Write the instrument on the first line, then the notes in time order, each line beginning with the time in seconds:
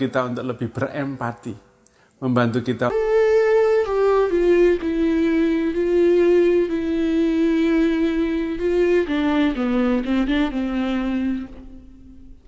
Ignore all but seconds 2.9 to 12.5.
viola
2.90 A4
3.85 G4
4.30 F4
4.81 E4
5.74 F4
6.68 E4
8.59 F4
9.07 D4
9.55 B3
10.04 C4
10.27 D4
10.51 C4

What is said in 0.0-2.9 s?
kita untuk lebih berempati, membantu kita